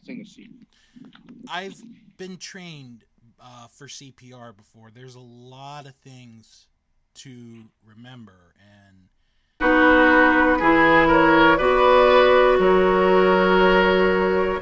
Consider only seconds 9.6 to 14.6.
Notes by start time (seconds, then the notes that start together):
9.60 B3 D#4 F#4 B4
10.58 E3 E4 G#4
11.07 A#4 C#5
11.57 B3 F#4 B4 D5
12.59 F#3 A#4 C#5